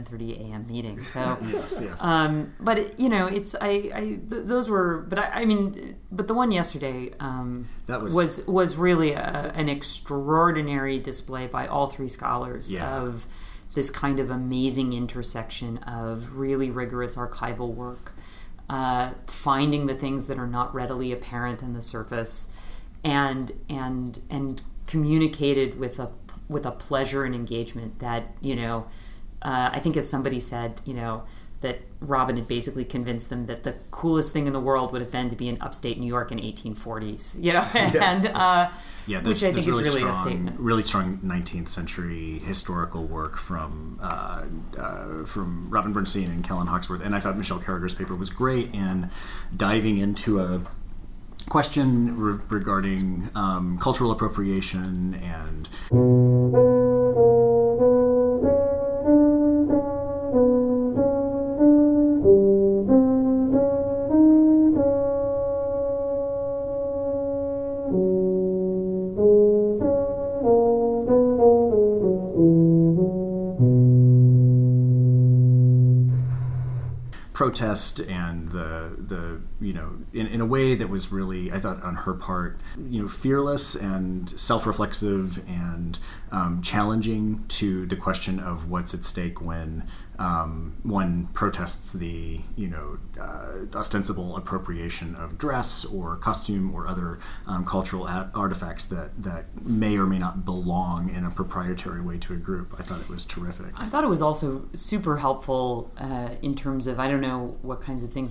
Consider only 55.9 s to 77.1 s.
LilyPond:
\new Staff \with { instrumentName = "tuba" } { \time 4/4 \tempo 4 = 95 b,4 b4 ais4 b4 | cis'4 d'4 cis'4 b4 | cis'4 d'4 g4 c'4 | cis'4 dis'4 cis'2~ |
cis'2. fis4~ | fis4 gis4 cis'4 ais4 | b8 ais8 gis8 fis8 e4 fis4 | b,1 | }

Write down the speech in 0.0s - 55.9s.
thirty a.m. meeting. So. yes, yes. Um, but it, you know, it's I, I th- those were, but I, I mean, but the one yesterday um, That was- was was really a, an extraordinary display by all three scholars Yeah. of this kind of amazing intersection of really rigorous archival work, uh, finding the things that are not readily apparent in the surface, and and and communicated with a with a pleasure and engagement that you know. Uh, I think, as somebody said, you know, that Robin had basically convinced them that the coolest thing in the world would have been to be in upstate New York in 1840s, you know, and uh, Yeah, which I think there's is really strong, a statement. Really strong 19th century historical work from uh, uh, from Robin Bernstein and Kellen Hoxworth, and I thought Michelle Carriger's paper was great in diving into a question re- regarding um, cultural appropriation and